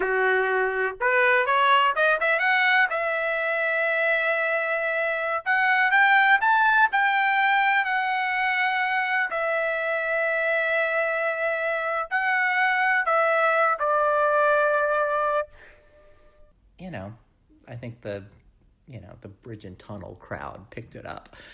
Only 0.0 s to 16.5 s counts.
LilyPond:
\new Staff \with { instrumentName = "trumpet" } { \time 4/4 \tempo 4 = 124 fis'2 b'4 cis''4 | dis''8 e''8 fis''4 e''2~ | e''2.~ e''16 fis''8.~ | fis''16 g''4 a''4 g''4.~ g''16~ |
g''16 fis''2. e''8.~ | e''1~ | e''4 fis''2 e''4~ | e''8 d''2.~ d''8 | }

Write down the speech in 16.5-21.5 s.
you know, I think the you know the bridge and tunnel crowd picked it up.